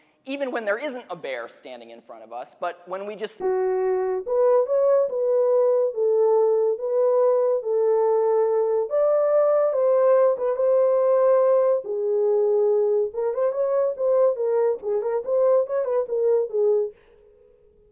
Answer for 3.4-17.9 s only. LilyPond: \new Staff \with { instrumentName = "horn" } { \time 4/4 \tempo 4 = 142 fis'2 b'4 cis''4 | b'2 a'2 | b'2 a'2~ | a'4 d''2 c''4~ |
c''8 b'8 c''2. | gis'2. ais'8 c''8 | cis''4 c''4 ais'4 gis'8 ais'8 | c''4 cis''8 b'8 ais'4 gis'4 | }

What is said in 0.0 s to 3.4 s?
even when there isn't a bear standing in front of us, but when we just